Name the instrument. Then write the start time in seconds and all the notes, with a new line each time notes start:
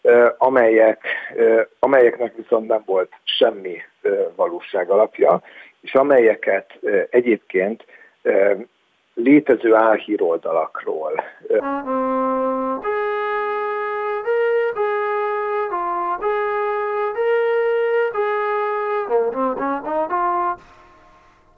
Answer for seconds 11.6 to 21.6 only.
trombone
11.60 C#4
11.84 C4
12.83 G#4
14.24 A#4
14.75 G#4
15.70 F4
16.21 G#4
17.15 A#4
18.13 G#4
19.08 A#3
19.32 C4
19.58 C#4
19.85 D#4
20.09 F4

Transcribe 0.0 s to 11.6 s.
amelyek, amelyeknek viszont nem volt semmi valóság alapja, és amelyeket egyébként létező álhíroldalakról